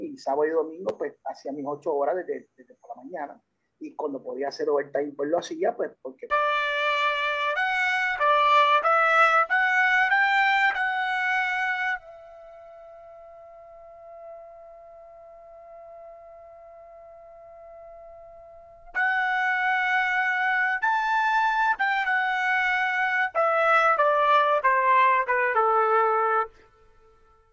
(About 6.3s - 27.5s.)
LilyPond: \new Staff \with { instrumentName = "trumpet" } { \time 4/4 \tempo 4 = 95 d''2 fis''4 d''4 | e''4 fis''4 g''4 fis''4~ | fis''4 e''2.~ | e''1~ |
e''1 | fis''2. a''4~ | a''8 g''8 fis''2 e''4 | d''4 c''4 b'8 a'4. | }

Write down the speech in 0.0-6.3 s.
y sábado y domingo pues hacía mis ocho horas desde, desde, por la mañana. Y cuando podía hacer overtime pues lo hacía pues porque